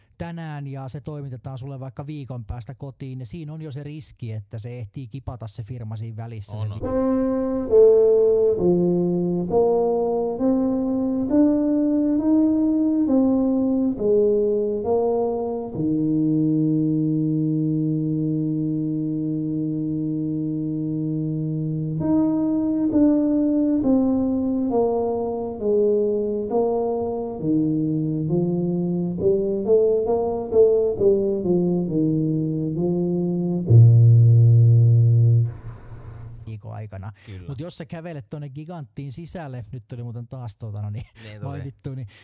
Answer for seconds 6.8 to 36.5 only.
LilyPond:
\new Staff \with { instrumentName = "tuba" } { \time 4/4 \tempo 4 = 67 c'4 a4 f4 ais4 | c'4 d'4 dis'4 c'4 | gis4 ais4 dis2~ | dis1~ |
dis4 dis'4 d'4 c'4 | ais4 gis4 ais4 dis4 | f4 g8 a8 ais8 a8 g8 f8 | dis4 f4 ais,2 | }